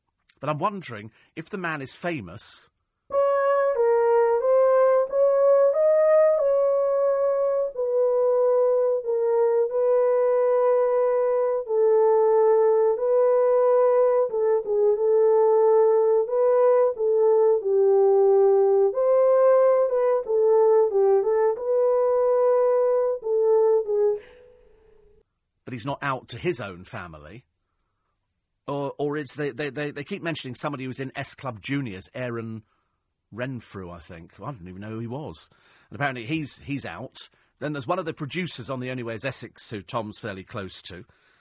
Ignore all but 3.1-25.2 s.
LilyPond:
\new Staff \with { instrumentName = "horn" } { \time 4/4 \tempo 4 = 91 cis''4 ais'4 c''4 cis''4 | dis''4 cis''2 b'4~ | b'4 ais'4 b'2~ | b'4 a'2 b'4~ |
b'4 a'8 gis'8 a'2 | b'4 a'4 g'2 | c''4. b'8 a'4 g'8 a'8 | b'2~ b'8 a'4 gis'8 | }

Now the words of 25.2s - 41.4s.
but he's not out to his own family, or or is they they they, they keep mentioning somebody who's in S Club Juniors, Aaron Renfree, I think. Well, I didn't even know who he was. And apparently he's he's out. Then there's one of the producers on The Only Way is Essex, who Tom's fairly close to.